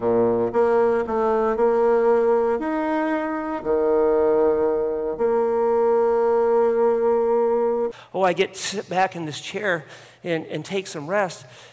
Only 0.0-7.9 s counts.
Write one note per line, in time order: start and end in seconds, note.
0.00 0.51 A#2
0.52 1.04 A#3
1.07 1.56 A3
1.56 2.59 A#3
2.59 3.62 D#4
3.63 5.17 D#3
5.17 7.89 A#3